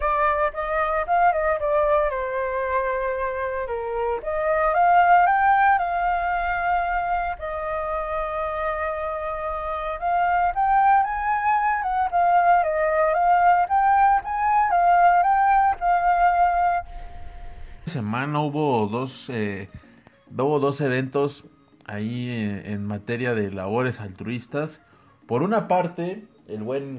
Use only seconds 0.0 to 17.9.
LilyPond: \new Staff \with { instrumentName = "flute" } { \time 4/4 \tempo 4 = 114 d''4 dis''4 f''8 dis''8 d''4 | c''2. ais'4 | dis''4 f''4 g''4 f''4~ | f''2 dis''2~ |
dis''2. f''4 | g''4 gis''4. fis''8 f''4 | dis''4 f''4 g''4 gis''4 | f''4 g''4 f''2 | }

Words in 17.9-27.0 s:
semana hubo dos, eh, hubo dos eventos ahí en materia de labores altruistas. Por una parte, el buen